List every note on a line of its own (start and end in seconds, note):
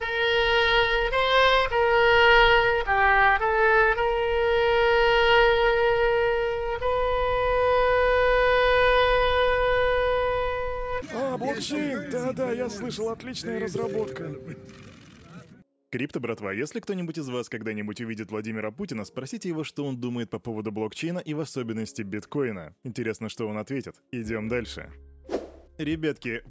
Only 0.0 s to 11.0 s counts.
0.01 1.11 A#4
1.11 1.68 C5
1.70 2.84 A#4
2.86 3.39 G4
3.39 3.95 A4
3.95 6.78 A#4
6.81 11.02 B4